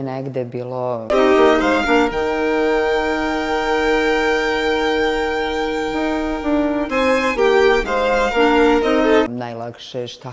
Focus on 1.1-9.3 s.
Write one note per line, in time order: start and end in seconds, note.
1.10 1.34 C4
1.10 1.84 D#4
1.10 1.58 G4
1.10 1.61 D#5
1.36 1.60 A#3
1.58 1.85 G#3
1.58 1.82 C5
1.58 2.09 F5
1.84 2.10 A#3
1.84 2.07 D4
1.84 6.89 A#4
2.07 5.92 D#3
2.07 8.31 D#4
2.07 6.89 G5
5.92 6.40 D#4
6.42 6.88 D4
6.88 7.35 C4
6.88 7.36 C5
6.88 7.38 G#5
7.35 7.83 A#3
7.35 7.84 G4
7.35 7.85 G5
7.83 8.31 G#3
7.83 8.31 C5
7.83 8.81 F5
8.31 8.81 A#3
8.31 8.82 D4
8.31 9.03 A#4
8.82 9.26 C4
8.82 9.26 D#4
8.82 9.26 D#5
9.03 9.26 A4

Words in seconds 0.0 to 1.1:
negde bilo